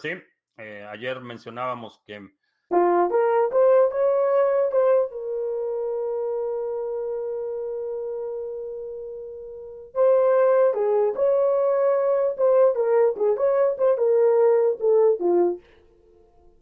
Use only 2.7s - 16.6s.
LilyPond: \new Staff \with { instrumentName = "horn" } { \time 4/4 \tempo 4 = 149 f'4 ais'4 c''4 cis''4~ | cis''4 c''4 ais'2~ | ais'1~ | ais'1~ |
ais'2 c''2 | gis'4 cis''2. | c''4 ais'4 gis'8 cis''4 c''8 | ais'2 a'4 f'4 | }